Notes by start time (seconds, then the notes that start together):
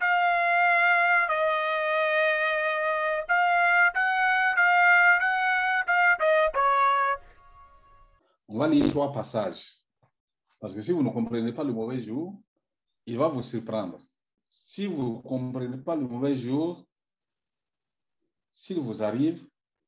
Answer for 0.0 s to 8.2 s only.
0.00 F5
1.29 D#5
3.28 F5
3.94 F#5
4.56 F5
5.20 F#5
5.86 F5
6.19 D#5
6.54 C#5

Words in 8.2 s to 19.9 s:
On va lire trois passages. Parce que si vous ne comprenez pas le mauvais jour, il va vous surprendre. Si vous ne comprenez pas le mauvais jour, s'il vous arrive,